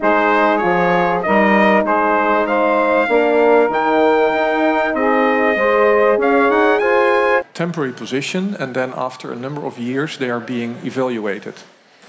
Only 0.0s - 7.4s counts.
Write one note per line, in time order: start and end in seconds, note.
0.00 0.63 G#3
0.00 0.60 D#4
0.00 1.24 G#4
0.00 0.57 C5
0.57 1.25 F3
0.57 1.22 F4
0.57 1.19 C#5
1.22 1.84 G3
1.22 3.08 D#4
1.22 1.84 A#4
1.22 1.84 D#5
1.84 3.07 G#3
1.84 2.46 G#4
1.84 2.47 C5
2.46 3.08 C5
2.46 3.70 F5
3.08 3.68 A#3
3.08 3.70 D4
3.08 4.95 A#4
3.68 4.30 D#3
3.68 5.57 D#4
3.68 4.94 G5
4.33 4.93 D#4
4.93 5.55 C4
4.93 5.56 G#4
4.93 6.18 D#5
5.56 6.17 G#3
5.56 7.42 G#4
5.56 6.18 C5
6.17 6.48 C#4
6.17 6.79 C#5
6.17 6.50 F5
6.49 6.80 D#4
6.49 6.79 F#5
6.79 7.42 F4
6.79 7.42 C5
6.79 7.41 G#5